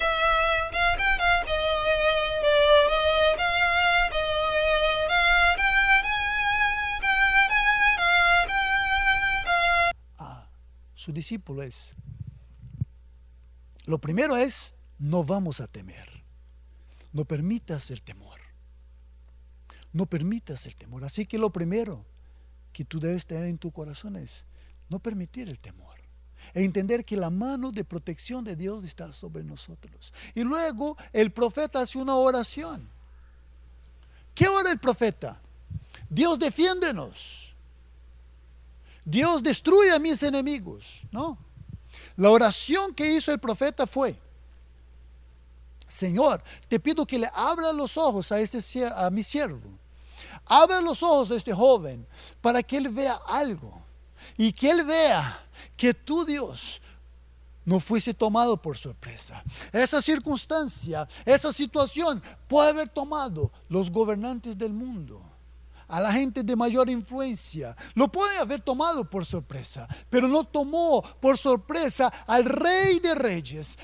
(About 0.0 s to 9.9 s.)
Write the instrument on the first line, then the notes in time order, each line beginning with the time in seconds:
violin
0.00 E5
0.72 F5
0.98 G5
1.18 F5
1.46 D#5
2.42 D5
2.87 D#5
3.38 F5
4.11 D#5
5.08 F5
5.57 G5
6.03 G#5
7.01 G5
7.49 G#5
7.97 F5
8.48 G5
9.46 F5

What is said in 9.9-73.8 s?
a su discípulo es, lo primero es, no vamos a temer. No permitas el temor. No permitas el temor. Así que lo primero que tú debes tener en tu corazón es no permitir el temor. E entender que la mano de protección de Dios está sobre nosotros. Y luego el profeta hace una oración. ¿Qué ora el profeta? Dios defiéndenos. Dios destruye a mis enemigos. No. La oración que hizo el profeta fue, Señor, te pido que le abra los ojos a, este, a mi siervo. Abra los ojos a este joven para que él vea algo y que él vea que tú, Dios, no fuiste tomado por sorpresa. Esa circunstancia, esa situación puede haber tomado los gobernantes del mundo a la gente de mayor influencia. Lo puede haber tomado por sorpresa, pero no tomó por sorpresa al Rey de Reyes,